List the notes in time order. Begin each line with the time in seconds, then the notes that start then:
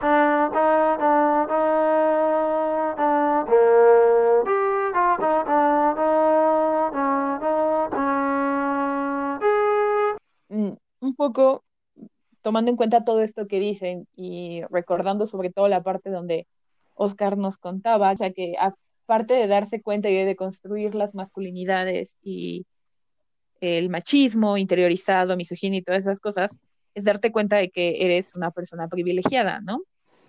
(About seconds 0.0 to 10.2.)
0.01 D4
0.53 D#4
0.99 D4
1.48 D#4
2.96 D4
3.48 A#3
4.45 G4
4.93 F4
5.20 D#4
5.46 D4
5.96 D#4
6.92 C#4
7.40 D#4
7.95 C#4
9.40 G#4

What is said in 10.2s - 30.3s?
mm, un poco tomando en cuenta todo esto que dicen y recordando sobre todo la parte donde Oscar nos contaba, o sea que aparte de darse cuenta y de construir las masculinidades y el machismo interiorizado, misoginia y todas esas cosas, es darte cuenta de que eres una persona privilegiada, ¿no?